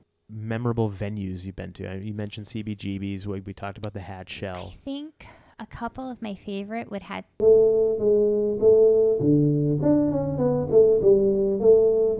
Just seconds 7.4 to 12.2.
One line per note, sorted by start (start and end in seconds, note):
7.40 7.98 A3
7.98 8.58 G#3
8.59 9.19 A3
9.19 9.79 D3
9.82 10.11 D4
10.11 10.38 C#4
10.38 10.67 B3
10.71 11.00 A3
11.01 11.60 G3
11.60 12.19 A3